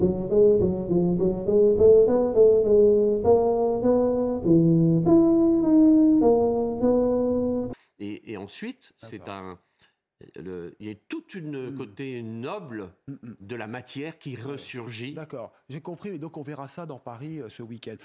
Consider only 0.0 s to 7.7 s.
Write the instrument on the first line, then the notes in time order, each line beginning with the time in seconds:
tuba
0.00 F#3
0.30 G#3
0.60 F#3
0.88 F3
1.19 F#3
1.46 G#3
1.78 A3
2.07 B3
2.34 A3
2.64 G#3
3.24 A#3
3.82 B3
4.44 E3
5.05 E4
5.62 D#4
6.21 A#3
6.80 B3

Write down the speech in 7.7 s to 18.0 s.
Et, ensuite, c'est un. il y a toute une hmm. côté noble hmm, hmm. de la matière qui ressurgit. D'accord, j'ai compris. Et donc on verra ça dans Paris euh, ce week-end.